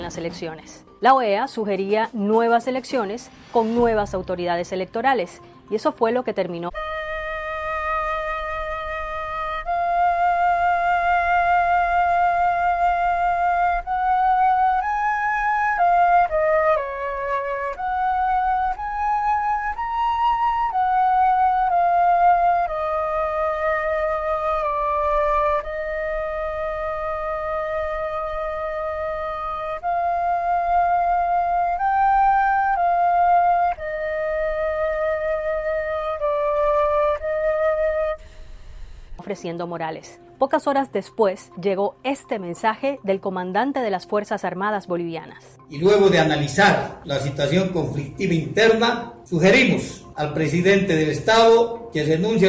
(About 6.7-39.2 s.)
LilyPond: \new Staff \with { instrumentName = "flute" } { \time 4/4 \tempo 4 = 61 dis''2. f''4~ | f''2.~ f''16 fis''8.~ | fis''16 gis''4 f''8 dis''8 cis''4 fis''8.~ | fis''16 gis''4 ais''4 fis''4 f''8.~ |
f''16 dis''2 d''4 dis''8.~ | dis''2.~ dis''8 f''8~ | f''4. g''4 f''4 dis''8~ | dis''2 d''4 dis''4 | }